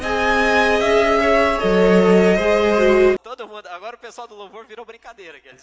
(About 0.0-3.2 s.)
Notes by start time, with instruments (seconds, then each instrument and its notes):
0.00 cello C4, viola G#4, violin D#5 G#5
0.80 cello C#4, violin E5
1.20 violin C#5
1.58 cello F#3, viola A4, violin D#5
2.36 cello G#3, viola G#4, violin C5
2.78 viola F#4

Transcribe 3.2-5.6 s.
todo mundo. Agora o pessoal do louvor virou brincadeira, que eles